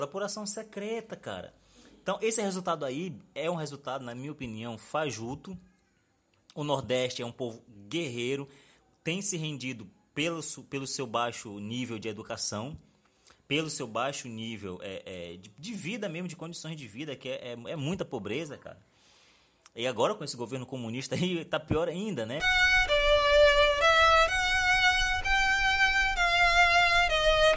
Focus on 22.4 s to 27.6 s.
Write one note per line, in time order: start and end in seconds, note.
22.40 22.87 F#5
22.88 23.81 D5
23.81 24.27 E5
24.28 25.21 F#5
25.24 26.16 G5
26.16 27.09 F5
27.09 27.56 D#5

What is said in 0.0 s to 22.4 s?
A apuração secreta, cara. Então, esse resultado aí é um resultado, na minha opinião, fajuto. O Nordeste é um povo guerreiro, tem se rendido pelo, pelo seu baixo nível de educação, pelo seu baixo nível é, é, de, de, vida mesmo, de condições de vida, que é, é, é, muita pobreza, cara. E agora com esse governo comunista aí tá pior ainda, né?